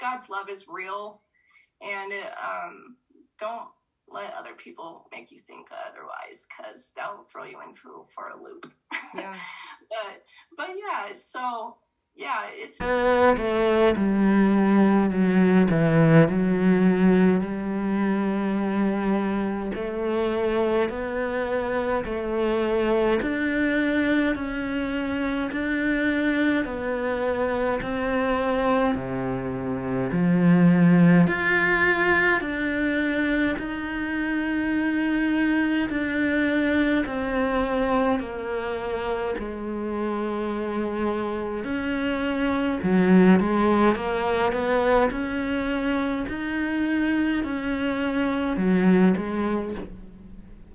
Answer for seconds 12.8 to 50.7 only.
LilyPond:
\new Staff \with { instrumentName = "cello" } { \time 4/4 \tempo 4 = 52 b8 a8 g4 fis8 e8 fis4 | g2 a4 b4 | a4 d'4 cis'4 d'4 | b4 c'4 c4 f4 |
f'4 d'4 dis'2 | d'4 c'4 ais4 gis4~ | gis4 cis'4 fis8 gis8 ais8 b8 | cis'4 dis'4 cis'4 fis8 gis8 | }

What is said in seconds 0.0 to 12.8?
God's love is real, and it, um, don't let other people make you think otherwise, because that will throw you in for for a loop. Yeah. but but yeah, so yeah, it's